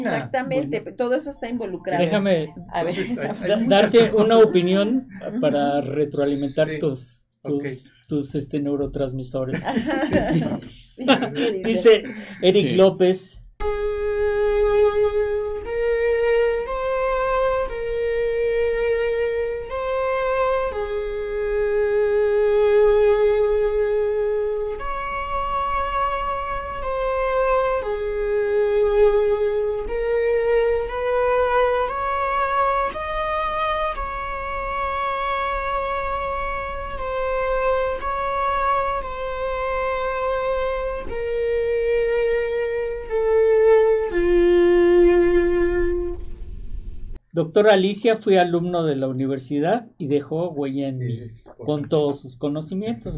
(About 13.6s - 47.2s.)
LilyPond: \new Staff \with { instrumentName = "viola" } { \time 4/4 \tempo 4 = 59 gis'2 ais'4 c''4 | ais'2 c''4 gis'4~ | gis'2. cis''4~ | cis''4 c''4 gis'2 |
ais'4 b'4 cis''4 dis''4 | cis''2. c''4 | cis''4 c''2 ais'4~ | ais'4 a'4 f'2 | }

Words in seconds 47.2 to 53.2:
Doctora Alicia fue alumno de la universidad y dejó huella en mí con todos sus conocimientos.